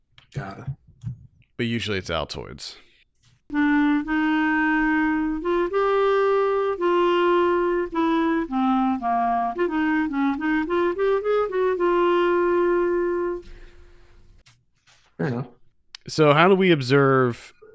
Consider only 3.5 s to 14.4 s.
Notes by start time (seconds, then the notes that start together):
3.50 D4
4.04 D#4
5.41 F4
5.70 G4
6.78 F4
7.91 E4
8.48 C4
8.99 A#3
9.55 F4
9.68 D#4
10.08 C#4
10.37 D#4
10.66 F4
10.95 G4
11.21 G#4
11.49 F#4
11.76 F4